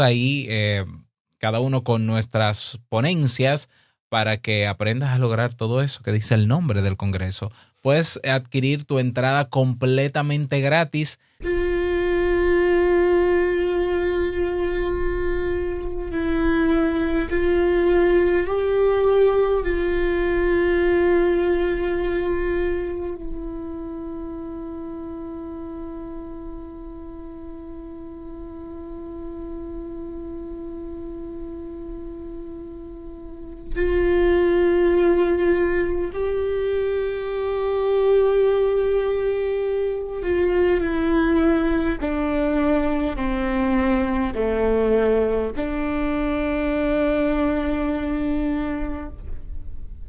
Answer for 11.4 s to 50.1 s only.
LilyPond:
\new Staff \with { instrumentName = "viola" } { \time 4/4 \tempo 4 = 51 f'1 | e'4 f'4 g'4 f'4~ | f'2 e'2~ | e'1~ |
e'2. f'4~ | f'4 g'2.~ | g'8 f'8 e'4 d'4 c'4 | a4 d'2. | }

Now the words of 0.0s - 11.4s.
ahí, eh, cada uno con nuestras ponencias para que aprendas a lograr todo eso que dice el nombre del Congreso. Puedes adquirir tu entrada completamente gratis